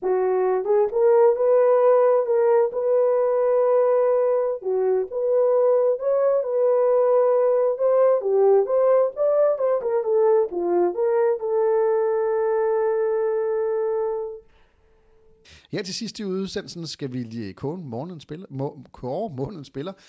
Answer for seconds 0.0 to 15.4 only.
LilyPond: \new Staff \with { instrumentName = "horn" } { \time 4/4 \tempo 4 = 133 fis'4. gis'8 ais'4 b'4~ | b'4 ais'4 b'2~ | b'2~ b'16 fis'4 b'8.~ | b'4~ b'16 cis''4 b'4.~ b'16~ |
b'4~ b'16 c''4 g'4 c''8.~ | c''16 d''4 c''8 ais'8 a'4 f'8.~ | f'16 ais'4 a'2~ a'8.~ | a'1 | }